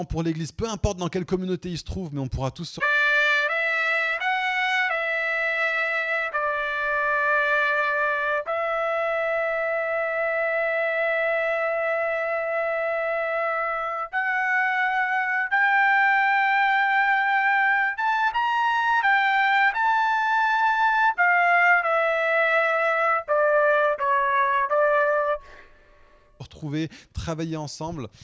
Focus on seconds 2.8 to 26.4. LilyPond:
\new Staff \with { instrumentName = "trumpet" } { \time 4/4 \tempo 4 = 85 d''4 e''4 fis''4 e''4~ | e''4 d''2. | e''1~ | e''1 |
fis''2 g''2~ | g''4. a''8 ais''4 g''4 | a''2 f''4 e''4~ | e''4 d''4 cis''4 d''4 | }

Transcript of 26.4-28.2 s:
retrouver, travailler ensemble,